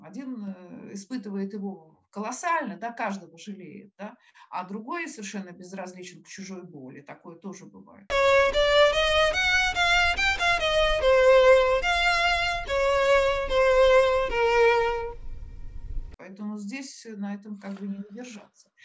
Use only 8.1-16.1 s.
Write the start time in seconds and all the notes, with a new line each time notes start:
8.10 C#5
8.53 D5
8.92 D#5
9.33 F#5
9.74 F5
10.17 G5
10.39 F5
10.59 D#5
11.01 C5
11.81 F5
12.67 C#5
13.48 C5
14.29 A#4